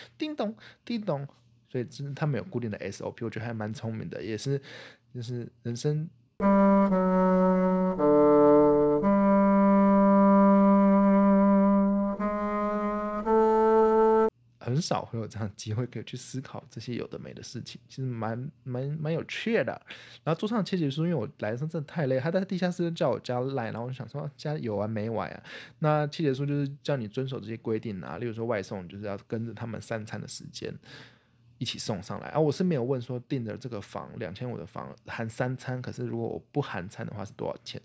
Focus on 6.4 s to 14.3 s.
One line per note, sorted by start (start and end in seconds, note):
6.40 6.89 G3
6.89 7.95 F#3
7.97 9.01 D3
9.01 12.17 G3
12.18 13.23 G#3
13.24 14.29 A3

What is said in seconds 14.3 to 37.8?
很少会有这样机会可以去思考这些有的没的事情，其实蛮蛮蛮有趣的。然后桌上切结书，因为我来的时候真的太累，他在地下室叫我加赖，然后我就想说加有完没完啊？那切结书就是叫你遵守这些规定啊，例如说外送就是要跟着他们三餐的时间一起送上来。啊，我是没有问说订的这个房两千五的房含三餐，可是如果我不含餐的话是多少钱？